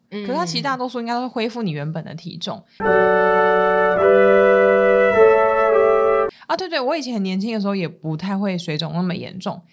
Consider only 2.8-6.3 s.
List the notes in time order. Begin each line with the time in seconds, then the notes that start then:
2.80 A4 D5 F#5
2.86 F#3
3.97 G3 B4 E5
5.13 A3 A4 C#5
5.72 G4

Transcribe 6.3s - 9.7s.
啊！对对，我以前很年轻的时候也不太会水肿那么严重。